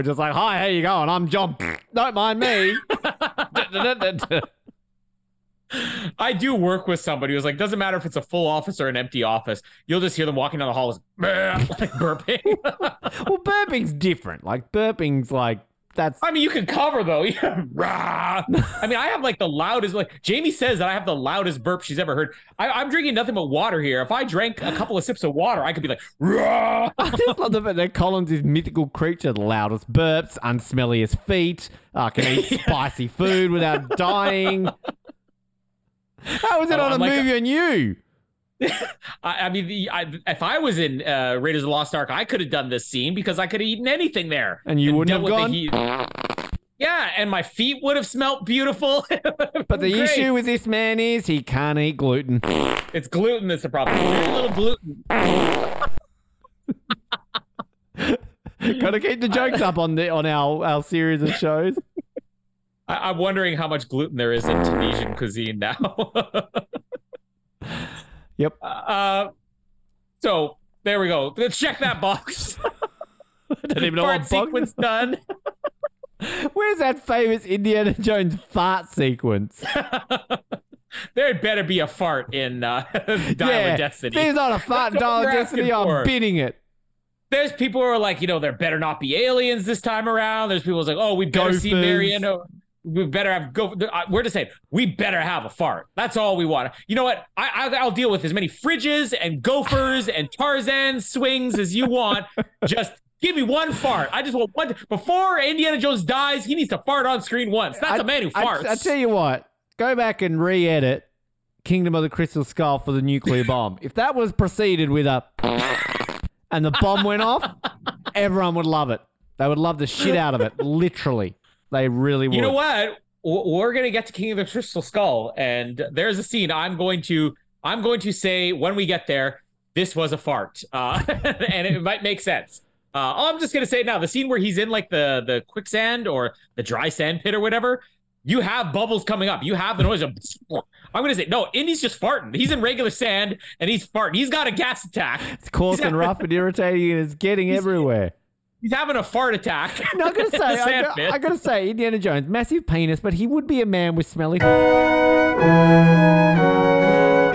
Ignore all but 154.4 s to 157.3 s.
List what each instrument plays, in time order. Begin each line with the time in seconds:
154.40 double bass B3, horn D#4 B4, trumpet F#5
155.39 double bass E3, horn E4, trumpet G#5
155.90 horn D#4
156.35 double bass F#3, horn C#4 A#4, trumpet F#5
156.84 double bass G#3, horn B4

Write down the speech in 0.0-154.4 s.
are just like, "Hi, how you going? I'm John. Don't mind me." I do work with somebody who's like, doesn't matter if it's a full office or an empty office. You'll just hear them walking down the hall, like, like burping. well, burping's different. Like burping's like that's I mean, you can cover though. Rah. I mean, I have like the loudest. Like Jamie says that I have the loudest burp she's ever heard. I, I'm drinking nothing but water here. If I drank a couple of sips of water, I could be like, Rah. I just love the fact that Collins is mythical creature, the loudest burps, unsmelliest feet, uh, can eat spicy food without dying. How is it Oh, on a I'm like movie on you? I, I mean, the, I, if I was in uh, Raiders of the Lost Ark, I could have done this scene because I could have eaten anything there, And you wouldn't have gone? heat. Yeah, and my feet would have smelt beautiful. But the issue with this man is he can't eat gluten. it's gluten that's the problem. Very little gluten. Got to keep the jokes up on the on our, our series of shows. I, I'm wondering how much gluten there is in Tunisian cuisine now. Yep. Uh, so there we go. Let's check that box. I don't even know Fart what sequence done. Where's that famous Indiana Jones fart sequence? there had better be a fart in uh, Dial yeah, of Destiny. there's not a fart in Dial of Destiny. I'm bidding it. There's people who are like, you know, there better not be aliens this time around. There's people who's like, oh, we better see Gophers. We better have go. uh, We're just saying we better have a fart. That's all we want. You know what? I, I I'll deal with as many fridges and gophers and Tarzan swings as you want. Just give me one fart. I just want one. Before Indiana Jones dies, he needs to fart on screen once. That's a man who I- farts. I, tell you what, go back and re-edit Kingdom of the Crystal Skull for the nuclear bomb. if that was preceded with a and the bomb went off, everyone would love it. They would love the shit out of it. Literally, they really would. You know what? We're gonna get to King of the Crystal Skull, and there's a scene I'm going to I'm going to say when we get there. This was a fart, uh, and it might make sense. Uh, I'm just gonna say now. The scene where he's in like the the quicksand or the dry sand pit or whatever. You have bubbles coming up. You have the noise of. I'm gonna say no. Indy's just farting. He's in regular sand and he's farting. He's got a gas attack. It's coarse and rough and irritating, and it's getting everywhere. He's having a fart attack. No, I gotta say, I, Sand got- pit. I gotta say, Indiana Jones, massive penis, but he would be a man with smelly